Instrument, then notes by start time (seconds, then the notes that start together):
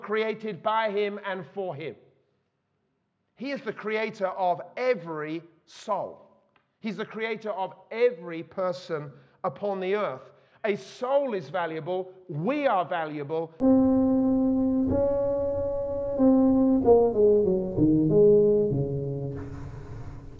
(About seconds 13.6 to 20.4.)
tuba
13.60 C4
14.89 C#4
16.17 C4
16.84 A#3
17.13 G#3
17.44 F#3
17.77 D#3
18.09 G#3
18.70 C#3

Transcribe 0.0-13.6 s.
created by him and for him." He is the creator of every soul. He's the creator of every person upon the earth. A soul is valuable. We are valuable